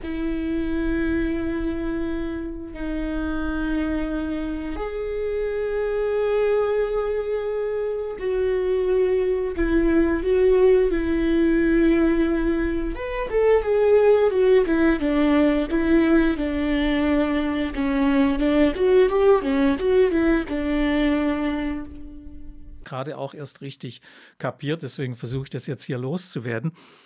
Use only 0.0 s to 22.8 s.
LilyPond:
\new Staff \with { instrumentName = "viola" } { \time 4/4 \tempo 4 = 88 e'1 | dis'2. gis'4~ | gis'1 | fis'2 e'4 fis'4 |
e'2. b'8 a'8 | gis'4 fis'8 e'8 d'4 e'4 | d'2 cis'4 d'8 fis'8 | g'8 cis'8 fis'8 e'8 d'2 | }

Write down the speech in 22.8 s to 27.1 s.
gerade auch erst richtig kapiert, deswegen versuche ich das jetzt hier loszuwerden.